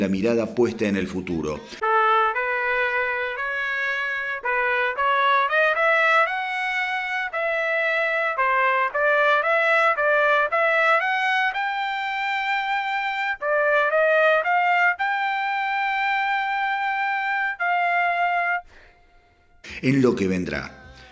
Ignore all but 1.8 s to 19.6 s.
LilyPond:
\new Staff \with { instrumentName = "trumpet" } { \time 4/4 \tempo 4 = 114 a'4 b'2 cis''4~ | cis''4 b'4 cis''4 dis''8 e''8~ | e''8 fis''2 e''4.~ | e''8 c''4 d''4 e''4 d''8~ |
d''8 e''4 fis''4 g''4.~ | g''2 d''4 dis''4 | f''4 g''2.~ | g''2 f''2 | }